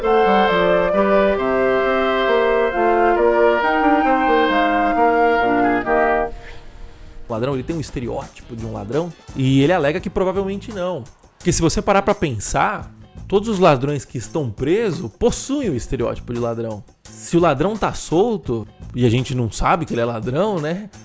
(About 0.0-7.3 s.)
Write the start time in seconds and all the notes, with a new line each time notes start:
0.00 A3 A4 C5 F#5
0.25 G3
0.47 F3 D5
0.92 G3 G4 B4
1.36 C3 C5 E5
1.83 C4
2.26 A#3
2.72 A3 F4 F5
3.15 A#3 A#4 D5
3.61 D#4 G5
3.81 D4
4.04 C4 C5
4.26 A#3
4.48 G#3 F5
4.95 A#3 A#4
5.39 A#2 D4
5.62 G#4
5.82 D#3 A#3 G4 D#5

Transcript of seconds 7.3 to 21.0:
ladrão? Ele tem um estereótipo de um ladrão? E ele alega que provavelmente não. Porque se você parar para pensar, todos os ladrões que estão presos possuem o estereótipo de ladrão. Se o ladrão tá solto e a gente não sabe que ele é ladrão, né?